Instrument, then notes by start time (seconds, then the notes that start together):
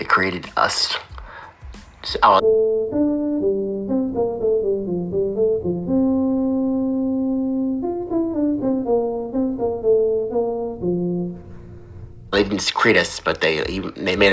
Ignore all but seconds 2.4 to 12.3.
tuba
2.40 A3
2.91 D4
3.40 G3
3.88 C4
4.14 A#3
4.40 A3
4.62 G3
4.86 F3
5.11 G3
5.35 A3
5.63 F3
5.86 C4
7.82 F4
8.10 E4
8.33 D4
8.61 C4
8.85 A#3
9.32 C4
9.58 A#3
9.82 A3
10.30 A#3
10.81 F3